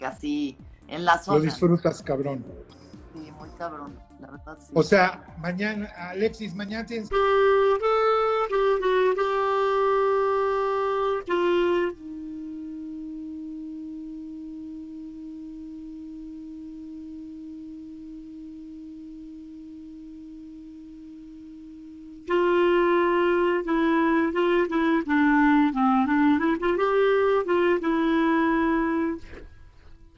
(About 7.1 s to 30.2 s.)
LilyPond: \new Staff \with { instrumentName = "clarinet" } { \time 4/4 \tempo 4 = 87 g'4 a'4 g'8 fis'8 g'4~ | g'2 f'4 dis'4~ | dis'1~ | dis'1~ |
dis'1~ | dis'2 f'2 | e'4 f'8 e'8 d'4 c'8 d'8 | e'16 f'16 g'4 f'8 e'2 | }